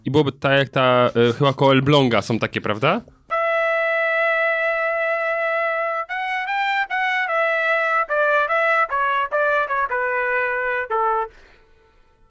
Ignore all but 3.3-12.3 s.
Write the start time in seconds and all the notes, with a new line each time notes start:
3.30 E5
6.08 F#5
6.46 G5
6.89 F#5
7.28 E5
8.09 D5
8.48 E5
8.89 C#5
9.31 D5
9.67 C#5
9.90 B4
10.89 A4